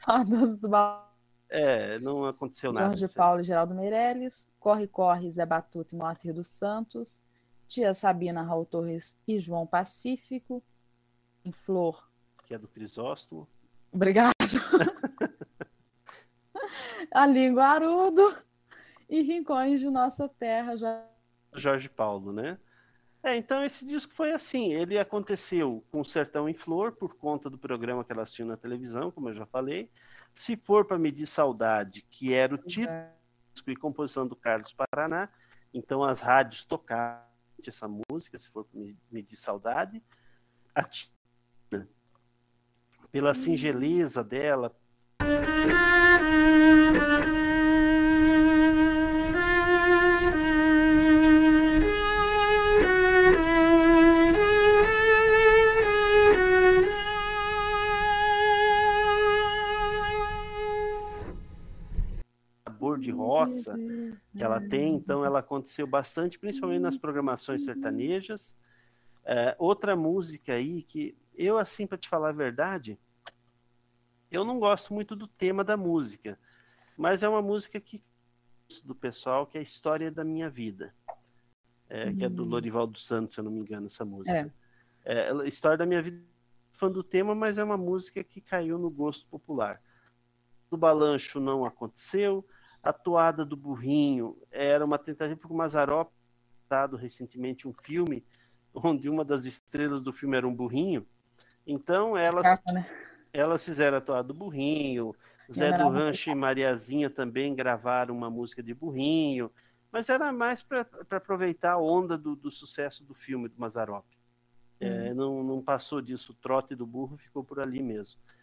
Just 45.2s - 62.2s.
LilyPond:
\new Staff \with { instrumentName = "cello" } { \time 4/4 \tempo 4 = 120 d'8 dis'8 f'4 dis'4. d'8 | dis'1~ | dis'16 f'2 dis'4.~ dis'16~ | dis'4~ dis'16 gis'2 fis'8.~ |
fis'16 e'2 gis'4 a'8.~ | a'4~ a'16 gis'4 fis'4 gis'8.~ | gis'1~ | gis'1 | }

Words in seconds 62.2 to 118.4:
sabor de roça que ela tem, então ela aconteceu bastante, principalmente nas programações sertanejas é, outra música aí que eu, assim, para te falar a verdade, eu não gosto muito do tema da música, mas é uma música que do pessoal que é a história da minha vida, é, que é do hum. Lorival dos Santos, se eu não me engano, essa música. É. é história da minha vida, fã do tema, mas é uma música que caiu no gosto popular. Do Balancho não aconteceu, a toada do Burrinho era uma tentativa, porque o Mazarop recentemente um filme onde uma das estrelas do filme era um burrinho. Então elas, né? elas fizeram a toada do burrinho. Zé do Rancho e Mariazinha também gravaram uma música de burrinho. Mas era mais para aproveitar a onda do, do, sucesso do filme do Mazarop. É, uhum. não, não passou disso, o trote do burro ficou por ali mesmo.